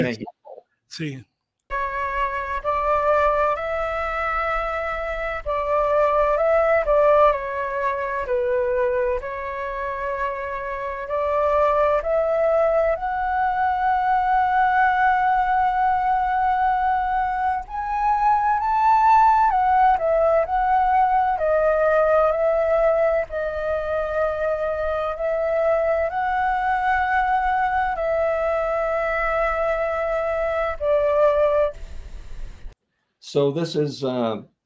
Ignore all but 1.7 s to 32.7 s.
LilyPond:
\new Staff \with { instrumentName = "flute" } { \time 4/4 \tempo 4 = 64 cis''4 d''4 e''2 | d''4 e''8 d''8 cis''4 b'4 | cis''2 d''4 e''4 | fis''1~ |
fis''4 gis''4 a''4 fis''8 e''8 | fis''4 dis''4 e''4 dis''4~ | dis''4 e''4 fis''2 | e''2. d''4 | }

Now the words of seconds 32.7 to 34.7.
So this is uh,